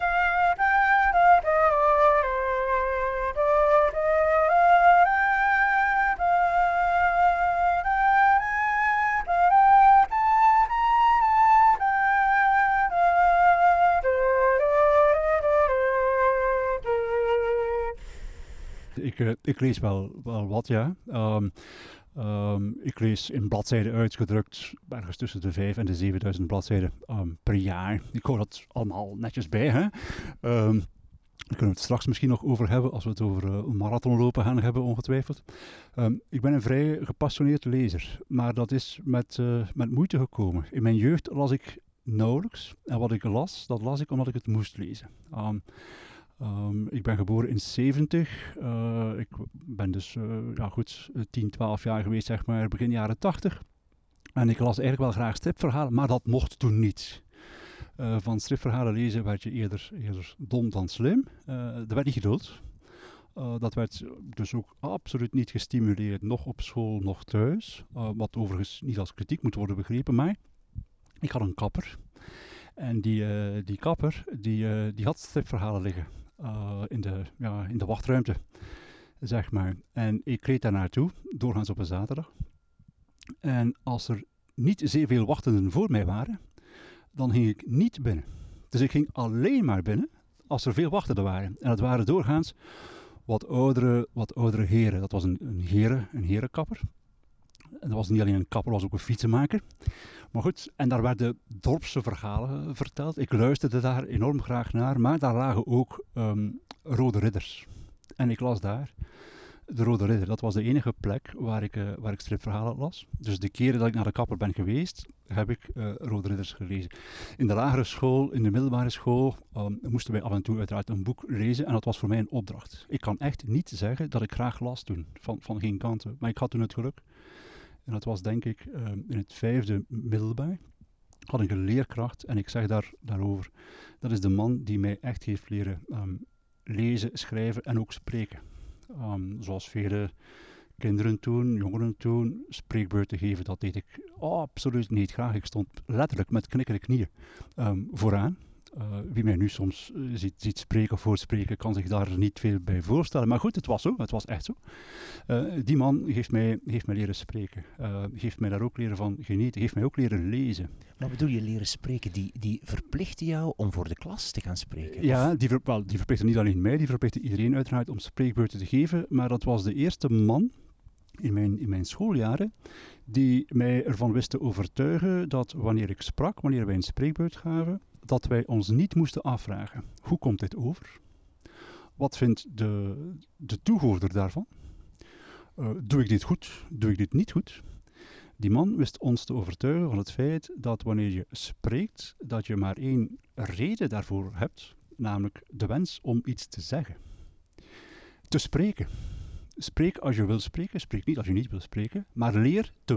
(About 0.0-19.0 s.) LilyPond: \new Staff \with { instrumentName = "flute" } { \time 4/4 \tempo 4 = 107 f''4 g''4 f''8 dis''8 d''4 | c''2 d''4 dis''4 | f''4 g''2 f''4~ | f''2 g''4 gis''4~ |
gis''8 f''8 g''4 a''4 ais''4 | a''4 g''2 f''4~ | f''4 c''4 d''4 dis''8 d''8 | c''2 ais'2 | }